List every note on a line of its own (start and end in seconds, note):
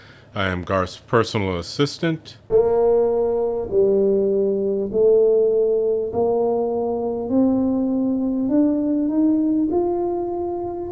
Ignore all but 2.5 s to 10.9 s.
2.50 3.69 A#3
3.69 4.89 G3
4.92 6.12 A3
6.12 7.29 A#3
7.29 8.48 C4
8.48 9.08 D4
9.08 9.68 D#4
9.70 10.90 F4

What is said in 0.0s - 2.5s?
I am Garth's personal assistant.